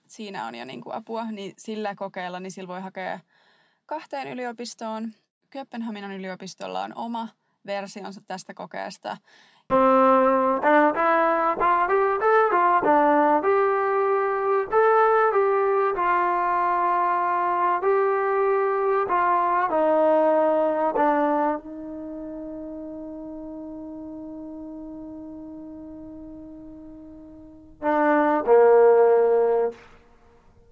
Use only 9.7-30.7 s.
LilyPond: \new Staff \with { instrumentName = "trombone" } { \time 4/4 \tempo 4 = 96 c'4. d'8 e'4 f'8 g'8 | a'8 f'8 d'4 g'2 | a'4 g'4 f'2~ | f'4 g'2 f'4 |
dis'2 d'4 dis'4~ | dis'1~ | dis'1~ | dis'4 d'4 ais2 | }